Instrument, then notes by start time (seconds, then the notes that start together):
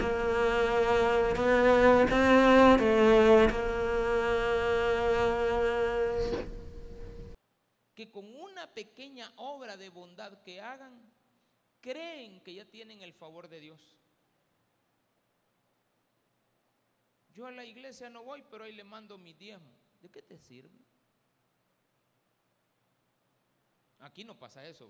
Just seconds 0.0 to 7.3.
cello
0.00 A#3
1.35 B3
2.10 C4
2.79 A3
3.49 A#3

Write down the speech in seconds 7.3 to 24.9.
que con una pequeña obra de bondad que hagan, creen que ya tienen el favor de Dios. Yo a la iglesia no voy, pero ahí le mando mi diezmo. ¿De qué te sirve? Aquí no pasa eso,